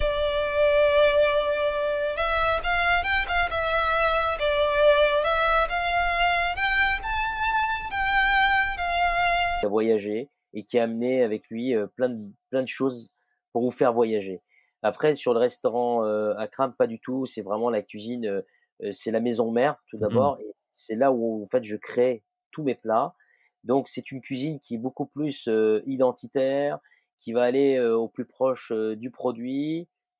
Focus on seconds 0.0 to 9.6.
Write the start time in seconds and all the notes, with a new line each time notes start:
0.00 D5
2.16 E5
2.63 F5
3.03 G5
3.27 F5
3.50 E5
4.39 D5
5.24 E5
5.69 F5
6.55 G5
7.03 A5
7.90 G5
8.77 F5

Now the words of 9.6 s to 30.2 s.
a voyagé et qui a amené avec lui euh, plein de plein de choses pour vous faire voyager. Après, sur le restaurant euh, Akram, pas du tout. C'est vraiment la cuisine, euh, c'est la maison mère tout d'abord, mmh. et c'est là où en fait je crée tous mes plats. Donc c'est une cuisine qui est beaucoup plus euh, identitaire, qui va aller euh, au plus proche du produit,